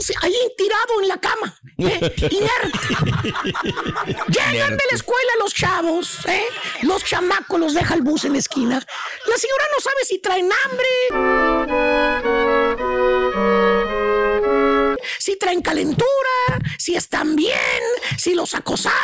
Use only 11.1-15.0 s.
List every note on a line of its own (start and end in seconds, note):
11.10 11.67 C4
11.10 11.38 F#4
11.10 11.67 A4
11.10 11.65 D5
11.38 11.64 E4
11.64 12.22 B3
11.64 12.19 D4
11.64 12.21 B4
11.64 12.22 G#5
12.21 12.76 A#3
12.21 12.77 C#4
12.21 12.76 C#5
12.21 12.46 F#5
12.46 12.74 E5
12.76 13.31 B3
12.76 13.33 F#4
12.76 13.30 B4
12.76 14.42 D#5
13.30 13.84 G3
13.30 13.88 A#4
13.30 13.85 C#5
13.84 14.39 G#3
13.84 14.96 G#4
13.84 14.41 C5
14.41 14.96 C#4
14.41 14.96 C#5
14.41 14.96 E5